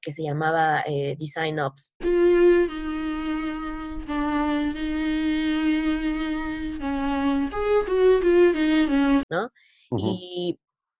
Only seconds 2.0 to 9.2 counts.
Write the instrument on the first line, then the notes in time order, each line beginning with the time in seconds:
viola
2.03 F4
2.68 D#4
4.07 D4
4.74 D#4
6.80 C#4
7.52 G#4
7.87 F#4
8.22 F4
8.54 D#4
8.87 C#4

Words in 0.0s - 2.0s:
que se llamaba eh, Design Ops,